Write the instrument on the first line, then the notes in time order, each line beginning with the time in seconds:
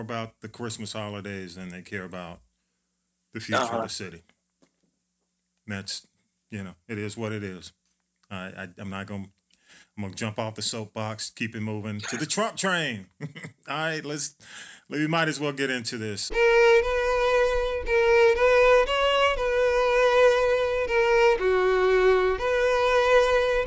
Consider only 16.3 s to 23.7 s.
violin
16.33 A#4
16.82 B4
17.86 A#4
18.35 B4
18.86 C#5
19.36 B4
20.87 A#4
21.39 F#4
22.38 B4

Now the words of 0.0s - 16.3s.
about the Christmas holidays than they care about the future uh-huh. of the city. And that's, you know, it is what it is. I, I I'm not gonna I'm gonna jump off the soapbox, keep it moving to the Trump train. All right, let's we might as well get into this.